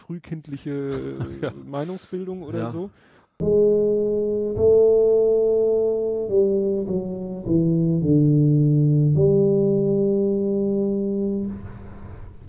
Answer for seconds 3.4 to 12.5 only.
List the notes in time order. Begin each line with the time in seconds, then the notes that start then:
3.40 G#3
4.56 A3
6.28 G3
6.87 F#3
7.46 E3
8.01 D3
9.15 G3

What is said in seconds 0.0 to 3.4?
frühkindliche. Meinungsbildung oder so.